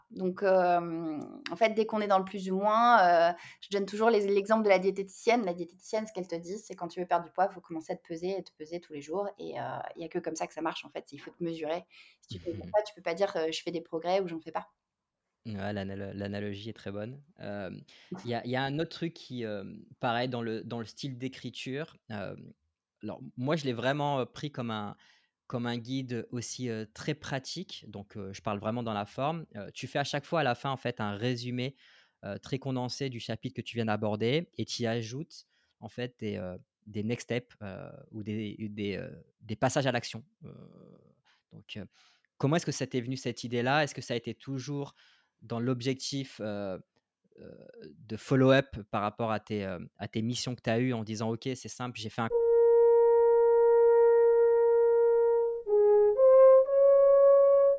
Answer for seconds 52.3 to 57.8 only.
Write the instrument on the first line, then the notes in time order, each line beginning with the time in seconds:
horn
52.30 A#4
55.66 G#4
56.15 C5
56.65 C#5